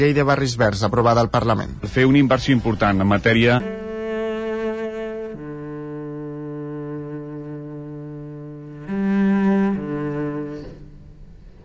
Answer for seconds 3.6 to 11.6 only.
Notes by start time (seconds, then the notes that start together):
3.60 A3
5.34 D3
8.87 G3
9.76 D3